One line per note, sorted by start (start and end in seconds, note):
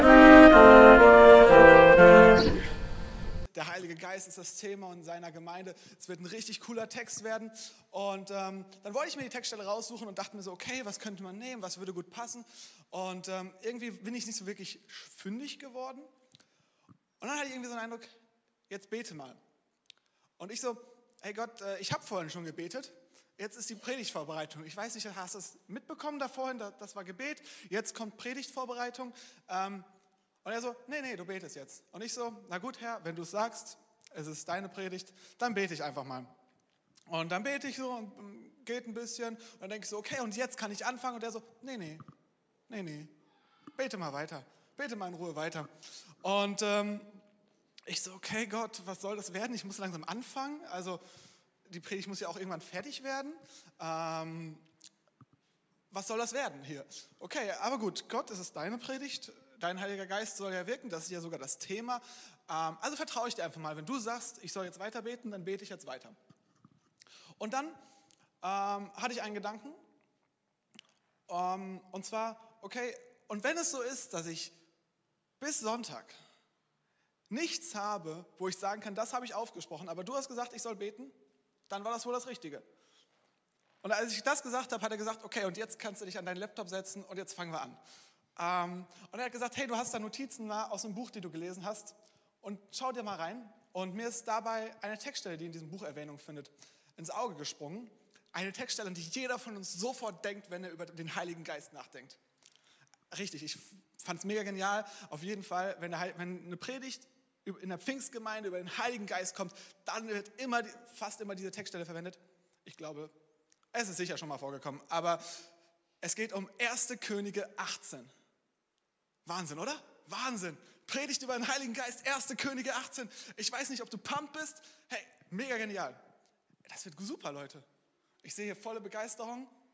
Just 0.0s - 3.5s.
0.00 0.49 C4
0.00 0.51 D#4
0.00 0.98 D#5
0.06 0.50 G4
0.50 0.97 A3
0.50 1.00 C4
0.50 1.47 F4
0.97 1.46 A#3
0.97 1.97 A#3
0.97 1.45 D5
1.45 1.96 E3
1.45 1.96 G4
1.45 2.43 C5
1.96 2.45 F3
1.96 2.46 A3
1.96 2.45 F4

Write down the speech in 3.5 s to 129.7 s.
Der Heilige Geist ist das Thema in seiner Gemeinde. Es wird ein richtig cooler Text werden. Und ähm, dann wollte ich mir die Textstelle raussuchen und dachte mir so, okay, was könnte man nehmen, was würde gut passen. Und ähm, irgendwie bin ich nicht so wirklich fündig geworden. Und dann hatte ich irgendwie so einen Eindruck, jetzt bete mal. Und ich so, hey Gott, äh, ich habe vorhin schon gebetet. Jetzt ist die Predigtvorbereitung. Ich weiß nicht, hast du es mitbekommen da vorhin? Das war Gebet. Jetzt kommt Predigtvorbereitung. Ähm, und er so, nee, nee, du betest jetzt. Und ich so, na gut, Herr, wenn du es sagst, es ist deine Predigt, dann bete ich einfach mal. Und dann bete ich so und ähm, geht ein bisschen. Und dann denke ich so, okay, und jetzt kann ich anfangen. Und er so, nee, nee, nee, nee, bete mal weiter. Bete mal in Ruhe weiter. Und ähm, ich so, okay, Gott, was soll das werden? Ich muss langsam anfangen. Also die Predigt muss ja auch irgendwann fertig werden. Ähm, was soll das werden hier? Okay, aber gut, Gott, es ist deine Predigt dein Heiliger Geist soll ja wirken, das ist ja sogar das Thema. Ähm, also vertraue ich dir einfach mal. Wenn du sagst, ich soll jetzt weiter beten, dann bete ich jetzt weiter. Und dann ähm, hatte ich einen Gedanken. Ähm, und zwar, okay, und wenn es so ist, dass ich bis Sonntag nichts habe, wo ich sagen kann, das habe ich aufgesprochen, aber du hast gesagt, ich soll beten, dann war das wohl das Richtige. Und als ich das gesagt habe, hat er gesagt, okay, und jetzt kannst du dich an deinen Laptop setzen und jetzt fangen wir an. Ähm, und er hat gesagt, hey, du hast da Notizen aus dem Buch, die du gelesen hast und schau dir mal rein. Und mir ist dabei eine Textstelle, die in diesem Buch Erwähnung findet, ins Auge gesprungen. Eine Textstelle, an die jeder von uns sofort denkt, wenn er über den Heiligen Geist nachdenkt. Richtig, ich fand es mega genial. Auf jeden Fall, wenn, der, wenn eine Predigt in der Pfingstgemeinde über den Heiligen Geist kommt, dann wird immer, fast immer diese Textstelle verwendet. Ich glaube, es ist sicher schon mal vorgekommen, aber es geht um 1. Könige 18. Wahnsinn, oder? Wahnsinn. Predigt über den Heiligen Geist, 1. Könige 18. Ich weiß nicht, ob du pump bist. Hey, mega genial. Das wird super, Leute. Ich sehe hier volle Begeisterung.